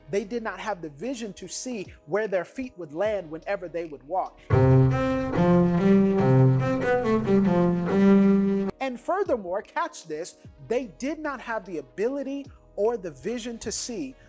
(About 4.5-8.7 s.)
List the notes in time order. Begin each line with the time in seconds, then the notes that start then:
4.51 C3
4.91 C4
5.36 F3
5.78 G3
6.19 C3
6.60 C4
6.83 B3
7.03 A3
7.25 G3
7.45 F3
7.90 G3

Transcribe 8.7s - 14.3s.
And furthermore, catch this, they did not have the ability or the vision to see